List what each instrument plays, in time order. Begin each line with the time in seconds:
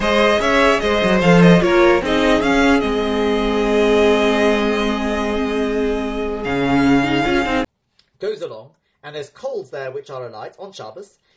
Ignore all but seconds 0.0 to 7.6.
0.00 cello G#3, viola G#4, violin C5 D#5
0.39 cello C#4, violin C#5 E5
0.79 cello G#3, violin C5 D#5
1.03 cello F#3
1.21 cello F3, viola A4, violin F5
1.41 violin D#5
1.60 cello A#3, viola F4, violin A#4 C#5
2.02 cello C4, viola D#4, violin G#4 D#5
2.41 cello C#4, viola C#4, violin F5
2.80 cello G#3, viola C4, violin D#5
6.44 cello C#3, viola C#4, violin F5
7.03 viola D#4
7.24 cello C#4, viola F4
7.45 cello C4, viola D#4